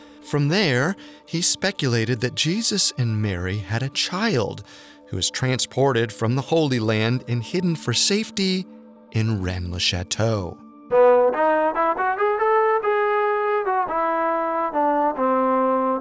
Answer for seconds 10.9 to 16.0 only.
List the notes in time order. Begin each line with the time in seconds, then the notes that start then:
10.90 B3
11.33 D#4
11.74 E4
11.97 F#4
12.17 G#4
12.38 A4
12.82 G#4
13.65 F#4
13.88 E4
14.72 D4
15.16 C4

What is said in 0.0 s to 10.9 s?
From there, he speculated that Jesus and Mary had a child who was transported from the Holy Land and hidden for safety in Rennes le Chateau.